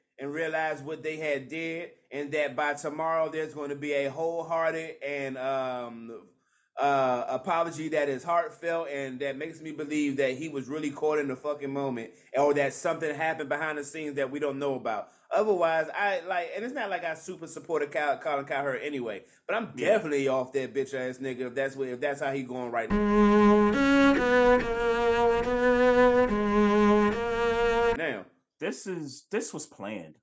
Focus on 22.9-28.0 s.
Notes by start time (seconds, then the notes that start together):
22.90 G#3
23.73 C#4
24.17 B3
24.61 A#3
25.44 B3
26.28 G#3
27.12 A#3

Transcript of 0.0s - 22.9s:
and realize what they had did and that by tomorrow there's going to be a wholehearted and um uh apology that is heartfelt and that makes me believe that he was really caught in the fucking moment or that something happened behind the scenes that we don't know about otherwise i like and it's not like i super supported Kyle, colin cowherd anyway but i'm Yeah. definitely off that bitch ass nigga if that's what if that's how he going right